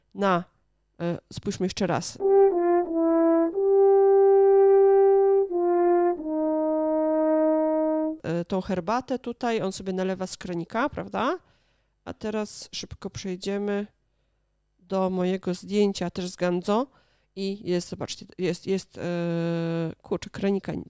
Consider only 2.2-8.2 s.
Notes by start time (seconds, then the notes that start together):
2.20 G4
2.51 F4
2.85 E4
3.53 G4
5.49 F4
6.17 D#4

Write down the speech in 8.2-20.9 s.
E, tą herbatę tutaj on sobie nalewa z kranika, prawda? A teraz szybko przejdziemy do mojego zdjęcia też z Ganzo i jest, zobaczcie, jest, jest, yy, kurczę, kranika,